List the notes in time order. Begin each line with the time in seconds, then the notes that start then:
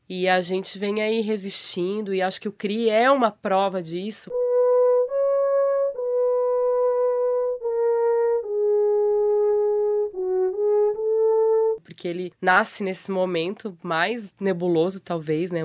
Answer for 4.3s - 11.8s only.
4.30 B4
5.08 C#5
5.94 B4
7.60 A#4
8.42 G#4
10.13 F#4
10.52 G#4
10.94 A4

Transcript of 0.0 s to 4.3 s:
E a gente vem aí resistindo, e acho que o CRI é uma prova disso,